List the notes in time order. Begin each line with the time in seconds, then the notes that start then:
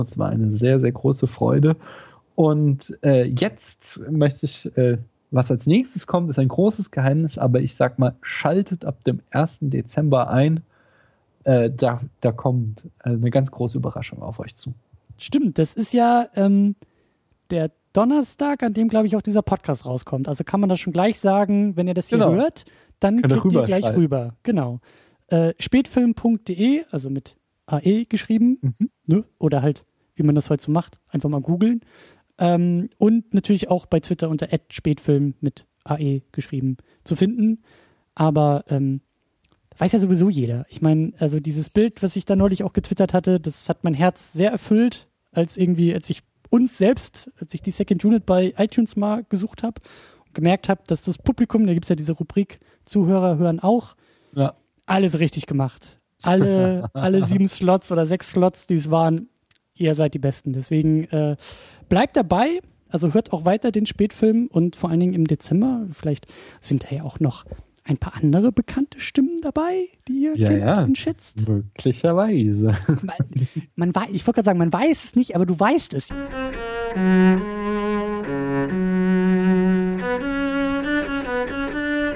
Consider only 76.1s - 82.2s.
76.10 C#4
76.31 C4
76.54 A#3
76.95 F#3
77.37 G#3
78.26 C#3
78.70 F#3
80.00 B3
80.20 C#4
80.83 D4
81.06 C#4
81.25 B3
81.50 C#4
81.72 D4